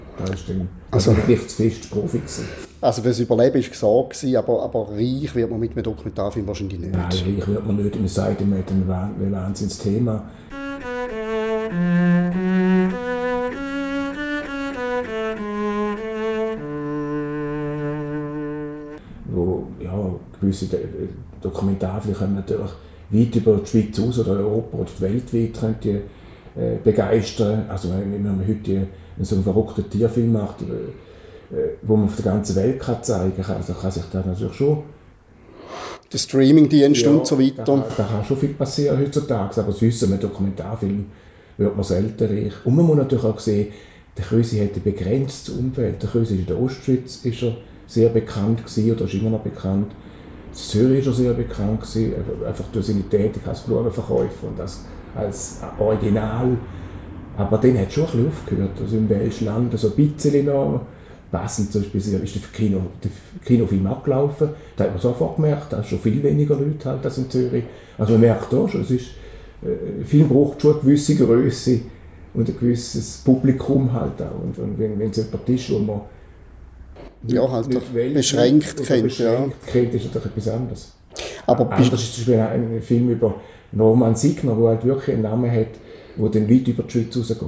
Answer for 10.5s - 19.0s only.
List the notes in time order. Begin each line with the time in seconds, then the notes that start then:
10.51 C#4
10.81 B3
11.09 A3
11.70 F3
12.33 F#3
12.90 B3
13.53 C#4
14.14 D4
14.46 C#4
14.74 B3
15.06 A3
15.37 G#3
15.97 A3
16.57 D3